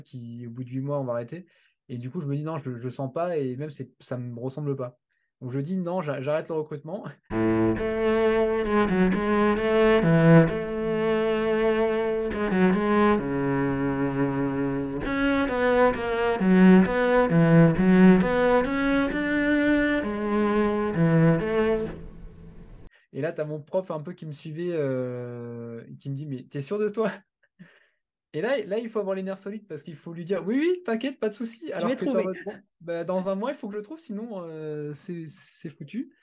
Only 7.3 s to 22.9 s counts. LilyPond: \new Staff \with { instrumentName = "cello" } { \time 4/4 \tempo 4 = 132 a,4 a2 gis8 fis8 | gis4 a4 e4 a4~ | a2. gis8 fis8 | gis4 cis2.~ |
cis4 cis'4 b4 ais4 | fis4 b4 e4 fis4 | b4 cis'4 d'2 | gis2 e4 a4 | }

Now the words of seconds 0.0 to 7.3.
qui, au bout de huit mois, on va arrêter. Et du coup, je me dis, non, je, je sens pas et même ça me ressemble pas. Donc, je dis, non, j'a- j'arrête le recrutement.